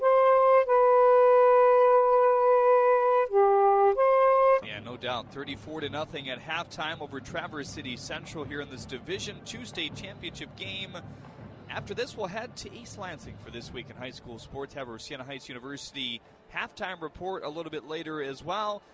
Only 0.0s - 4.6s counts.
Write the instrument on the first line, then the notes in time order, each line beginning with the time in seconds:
saxophone
0.00 C5
0.66 B4
3.28 G4
3.95 C5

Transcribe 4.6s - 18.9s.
Yeah, no doubt. 34 to nothing at halftime over Traverse City Central here in this Division Two state championship game. After this, we'll head to East Lansing for this week in high school sports. Have our Siena Heights University halftime report a little bit later as well.